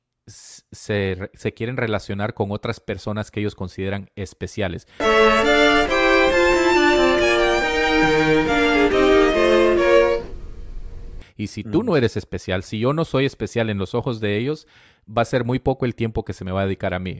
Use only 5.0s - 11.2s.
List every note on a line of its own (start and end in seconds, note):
5.00 5.42 A3
5.00 5.86 A4
5.00 5.44 C#5
5.00 5.44 E5
5.42 5.85 D4
5.42 5.86 D5
5.42 5.87 F5
5.86 6.30 E4
5.86 6.33 G4
5.86 6.73 C5
5.86 6.31 G5
6.31 6.53 F4
6.31 7.62 F4
6.31 7.17 A5
6.54 6.75 E4
6.75 6.96 D4
6.75 7.61 D5
6.96 7.18 C4
7.19 7.61 A#3
7.19 7.38 G#5
7.38 8.46 G5
7.61 8.02 D#4
7.61 8.48 D#4
7.61 8.69 A#4
8.02 8.45 D#3
8.46 8.90 A#3
8.46 8.91 D4
8.46 8.89 F5
8.73 8.89 G#4
8.89 9.11 C4
8.89 9.32 D#4
8.89 9.32 G4
8.89 9.76 D#5
9.11 9.33 A#3
9.32 9.76 A3
9.32 10.18 F4
9.32 9.77 C5
9.76 10.19 A#3
9.76 10.22 A#4
9.76 10.20 C#5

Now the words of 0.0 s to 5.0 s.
se, quieren relacionar con otras personas que ellos consideran especiales.